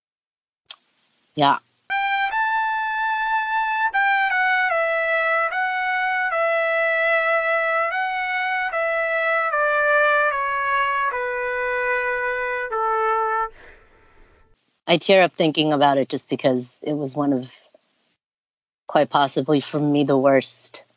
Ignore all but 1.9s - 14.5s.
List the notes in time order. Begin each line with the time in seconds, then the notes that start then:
1.90 G5
2.31 A5
3.93 G5
4.30 F#5
4.69 E5
5.51 F#5
6.31 E5
7.91 F#5
8.71 E5
9.51 D5
10.31 C#5
11.11 B4
12.70 A4